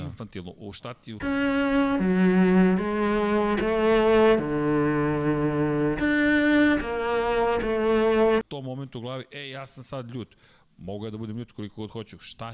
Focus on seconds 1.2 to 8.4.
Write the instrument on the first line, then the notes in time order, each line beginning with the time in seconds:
cello
1.21 C#4
1.99 F#3
2.77 G#3
3.60 A3
4.38 D3
5.99 D4
6.80 A#3
7.62 A3